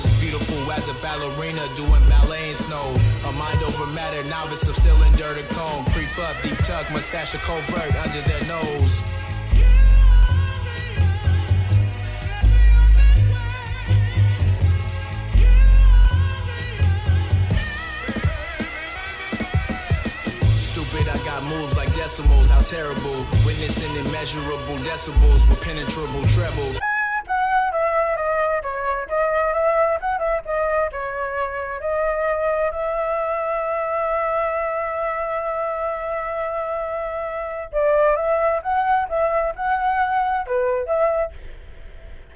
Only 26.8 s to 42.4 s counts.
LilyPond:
\new Staff \with { instrumentName = "flute" } { \time 4/4 \tempo 4 = 132 gis''4 fis''4 e''4 dis''4 | cis''4 dis''4 e''4 fis''8 e''8 | dis''4 cis''2 dis''4~ | dis''4 e''2.~ |
e''1~ | e''1 | d''4 e''4 fis''4 e''4 | fis''2 b'4 e''4 | }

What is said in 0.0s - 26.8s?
It's Beautiful as a ballerina doing ballet in snow. A mind over matter, novice of cylinder to cone. Creep up, deep tuck, mustache a covert under their nose. Stupid, moves like decimals, how terrible. Witnessing immeasurable decibels with penetrable treble.